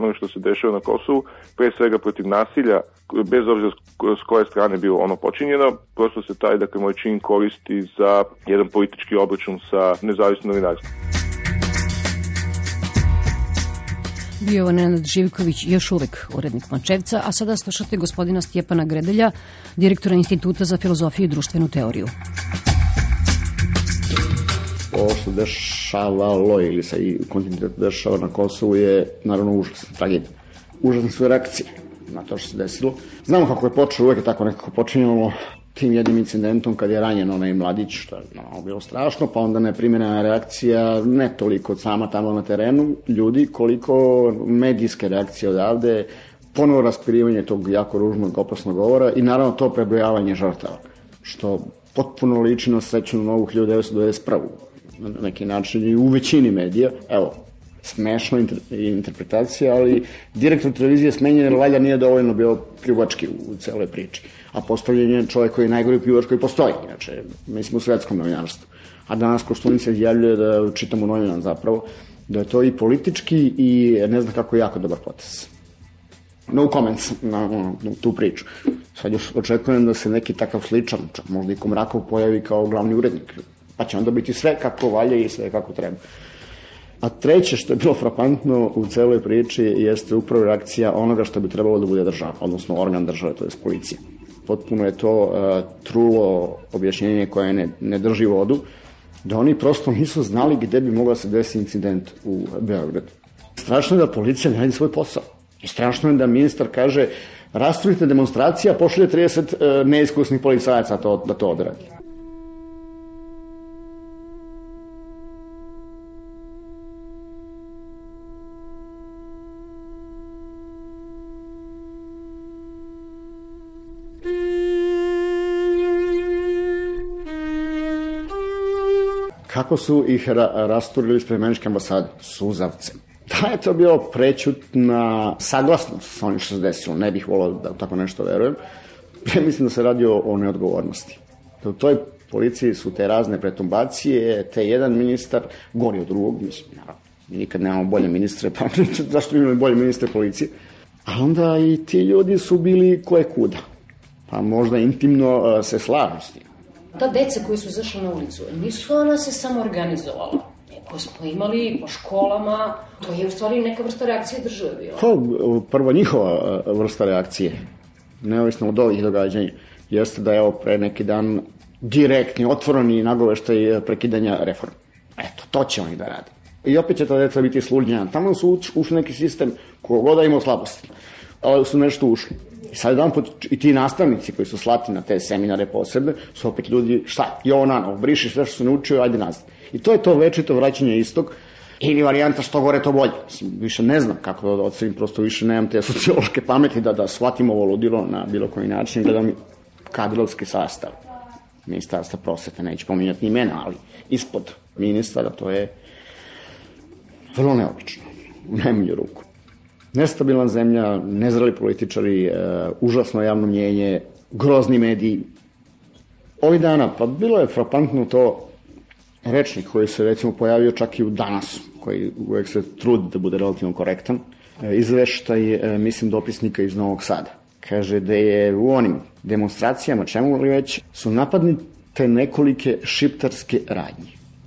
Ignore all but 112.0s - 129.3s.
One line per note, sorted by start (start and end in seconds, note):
112.00 124.20 E4
124.23 127.24 F4
127.24 128.26 D#4
128.29 129.30 G4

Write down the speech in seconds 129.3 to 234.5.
Kako su ih ra rasturili s američke ambasade? Suzavcem. Da je to bio prećutna saglasnost sa onim što se desilo. Ne bih volao da tako nešto verujem. Ja mislim da se radi o, o neodgovornosti. Da u toj policiji su te razne pretumbacije, te jedan ministar gori od drugog, mislim, naravno. Mi nikad nemamo bolje ministre, pa zašto imamo bolje ministre policije? A onda i ti ljudi su bili koje kuda. Pa možda intimno uh, se slažu s tim. Ta deca koji su zašla na ulicu, nisu ona se samo organizovala koje smo imali po školama, to je u stvari neka vrsta reakcije države bila. Pa, prvo njihova vrsta reakcije, neovisno od ovih događanja, jeste da je ovo pre neki dan direktni, otvoreni nagoveštaj prekidanja reforma. Eto, to će oni da rade. I opet će ta deca biti sluđena. Tamo su ušli neki sistem kogoda da imao slabosti, ali su nešto ušli. I sad jedan put i ti nastavnici koji su slati na te seminare posebne, su opet ljudi, šta, ovo nano, briši sve što su naučio, ajde nazad. I to je to večito vraćanje istog, ili varijanta što gore to bolje. Mislim, više ne znam kako da ocenim, prosto više nemam te sociološke pameti da, da shvatim ovo ludilo na bilo koji način, gledam kadrovski sastav ministarstva prosvete, neću pominjati ni imena, ali ispod ministara to je vrlo neobično, u najmanju ruku. Nestabilna zemlja, nezrali političari, uh, užasno javno mnjenje, grozni mediji. Ovih dana, pa bilo je frapantno to rečnik koji se recimo pojavio čak i u danas, koji uvek se trudi da bude relativno korektan, e, izveštaj, e, mislim, dopisnika iz Novog Sada. Kaže da je u onim demonstracijama, čemu li već, su napadnite nekolike šiptarske radnje.